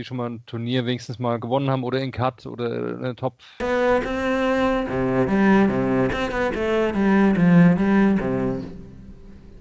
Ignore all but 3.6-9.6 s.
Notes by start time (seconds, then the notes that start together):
3.60 B3
4.03 C4
4.89 C3
5.27 G3
5.68 C3
6.12 C4
6.31 B3
6.54 A3
6.93 G3
7.36 F3
7.76 G3
8.19 C3